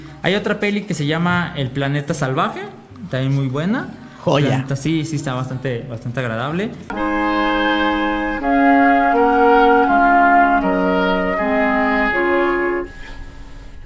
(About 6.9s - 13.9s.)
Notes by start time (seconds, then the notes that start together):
6.90 G#3 D#4 C5 G#5
8.38 C#4 G#4 F5
9.12 A#3 A#4 F#5
9.87 G#3 F4 F5
10.60 F#3 A#4 D#5
11.37 G#3 C4 G#4
12.10 C#3 F4 C#5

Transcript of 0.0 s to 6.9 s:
hay otra peli que se llama El planeta salvaje, también muy buena. Joya. Sí, sí está bastante, bastante agradable.